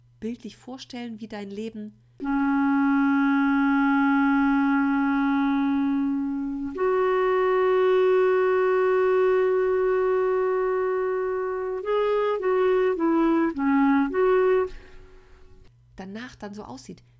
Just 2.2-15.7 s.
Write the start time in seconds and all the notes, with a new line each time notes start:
2.20 C#4
6.74 F#4
11.83 G#4
12.39 F#4
12.95 E4
13.53 C#4
14.10 F#4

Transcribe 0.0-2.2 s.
bildlich vorstellen, wie dein Leben